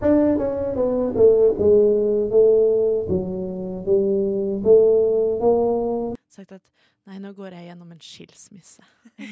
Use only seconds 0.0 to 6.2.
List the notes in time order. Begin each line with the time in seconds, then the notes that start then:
0.01 D4
0.38 C#4
0.75 B3
1.15 A3
1.58 G#3
2.30 A3
3.08 F#3
3.85 G3
4.64 A3
5.40 A#3